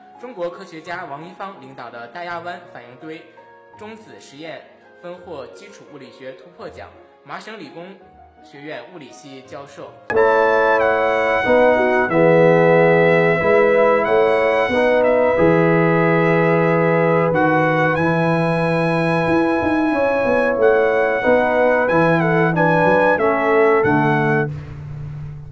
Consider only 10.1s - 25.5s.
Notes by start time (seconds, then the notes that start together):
10.10 A3 E4 C#5 A5
10.79 F#5
11.44 B3 D#4 B4
11.76 F#4
12.08 E3 B3 G#4 E5
13.39 G#3 E4 B4
14.04 A3 C#5 F#5
14.68 B3 D#4 B4
15.03 E5
15.37 E3 G#4
17.31 D#3 F#4 F#5
17.95 E3 E4 G#5
19.27 E4
19.61 D#4
19.91 C#4 C#5
20.24 B3
20.57 A3 F#5
21.22 B3 D#4 B4
21.88 E3 E4 G#5
22.20 A4 F#5
22.53 D4 B4 G#5
22.85 F#3
23.17 A3 C#4 A4 E5
23.83 D3 A3 F#5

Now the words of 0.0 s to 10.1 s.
中国科学家王一方领导的大亚湾反应堆。中子实验分获基础物理学突破奖，麻省理工学院物理系教授